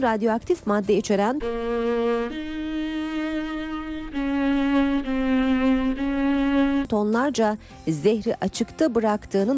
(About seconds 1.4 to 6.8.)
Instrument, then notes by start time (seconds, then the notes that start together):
viola
1.41 A#3
2.30 D#4
4.12 C#4
5.04 C4
5.96 C#4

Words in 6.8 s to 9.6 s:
tonlarca zehri açıkta bıraktığının